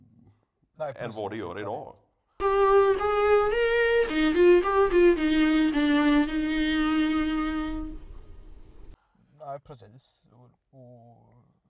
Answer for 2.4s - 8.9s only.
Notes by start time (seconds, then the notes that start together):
2.40 G4
2.99 G#4
3.51 A#4
4.09 D#4
4.34 F4
4.63 G4
4.91 F4
5.16 D#4
5.73 D4
6.27 D#4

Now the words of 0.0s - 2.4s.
Nej, än vad det gör idag.